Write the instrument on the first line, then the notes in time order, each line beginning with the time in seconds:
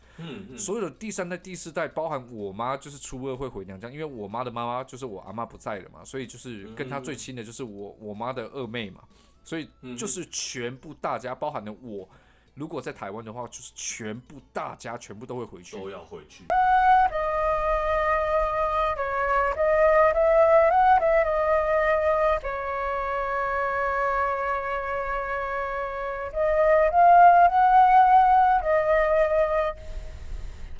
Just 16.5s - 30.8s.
flute
16.50 F#5
17.10 D#5
18.96 C#5
19.55 D#5
20.13 E5
20.70 F#5
20.99 E5
21.24 D#5
22.42 C#5
26.32 D#5
26.90 F5
27.47 F#5
28.61 D#5